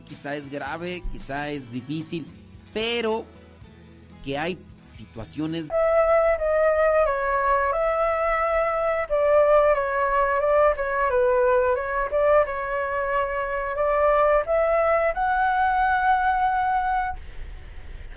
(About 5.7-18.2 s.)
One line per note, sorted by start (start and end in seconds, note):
5.70 6.37 E5
6.38 7.05 D#5
7.05 7.72 C#5
7.72 9.07 E5
9.09 9.74 D5
9.74 10.40 C#5
10.40 10.73 D5
10.76 11.10 C#5
11.10 11.75 B4
11.75 12.08 C#5
12.11 12.44 D5
12.45 13.75 C#5
13.75 14.43 D5
14.46 15.13 E5
15.14 17.16 F#5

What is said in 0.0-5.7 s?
quizá es grave, quizá es difícil, pero que hay situaciones